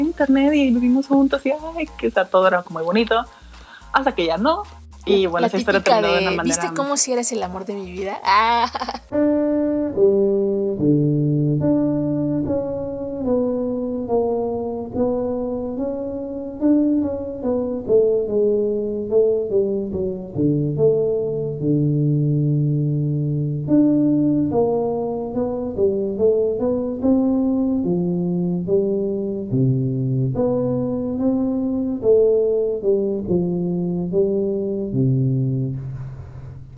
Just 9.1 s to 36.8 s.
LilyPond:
\new Staff \with { instrumentName = "tuba" } { \time 4/4 \tempo 4 = 72 d'4 g4 d4 d'4 | cis'4 b4 ais4 b4 | cis'4 d'8 cis'8 b8 a8 gis4 | a8 g8 fis8 d8 a4 d4~ |
d4. d'4 ais4 b8 | g8 a8 b8 c'4 f4 g8~ | g8 c4 b4 c'4 a8~ | a8 g8 f4 g4 c4 | }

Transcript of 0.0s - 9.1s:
en internet y vivimos juntos y, ay, que o sea, todo era como muy bonito. Hasta que ya no. Y bueno, la esa historia terminó de de, una manera... ¿viste cómo si eres el amor de mi vida? Ah,